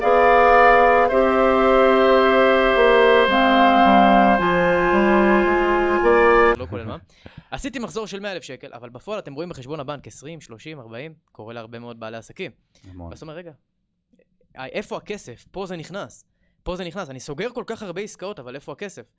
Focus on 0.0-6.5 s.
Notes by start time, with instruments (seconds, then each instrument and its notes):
0.00 bassoon B3, clarinet G#4, oboe D5, flute F5
1.08 bassoon C4, clarinet G4, oboe C5, flute E5
2.75 bassoon A#3
3.27 bassoon G#3, clarinet C4, flute F5
3.84 bassoon G3
4.37 bassoon F3, clarinet F4, flute G#5
4.92 bassoon G3
5.44 bassoon G#3
6.02 bassoon A#3, oboe D5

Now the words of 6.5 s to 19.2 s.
לא כולל מע"מ, עשיתי מחזור של 100,000 שקל, אבל בפועל אתם רואים בחשבון הבנק 20, 30, 40, קורה להרבה מאוד בעלי עסקים. ואז אתה אומר, רגע, אה, איפה הכסף? פה זה נכנס. פה זה נכנס. אני סוגר כל כך הרבה עסקאות, אבל איפה הכסף?